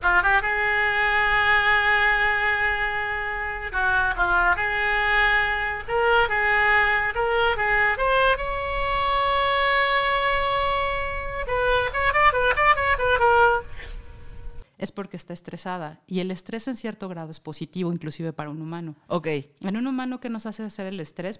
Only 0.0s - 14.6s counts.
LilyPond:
\new Staff \with { instrumentName = "oboe" } { \time 4/4 \tempo 4 = 141 f'8 g'8 gis'2.~ | gis'1~ | gis'8. fis'4 f'4 gis'4~ gis'16~ | gis'4.~ gis'16 ais'4 gis'4~ gis'16~ |
gis'8. ais'4 gis'4 c''4 cis''16~ | cis''1~ | cis''2. b'4 | cis''8 d''8 b'8 d''8 cis''8 b'8 ais'4 | }